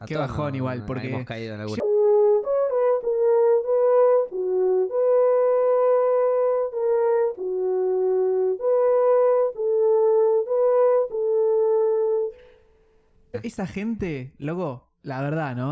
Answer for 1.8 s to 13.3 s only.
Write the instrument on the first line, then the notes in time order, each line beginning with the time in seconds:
horn
1.80 G#4
2.44 C#5
2.70 B4
3.03 A#4
3.64 B4
4.31 F#4
4.89 B4
6.72 A#4
7.37 F#4
8.59 B4
9.55 A4
10.46 B4
11.10 A4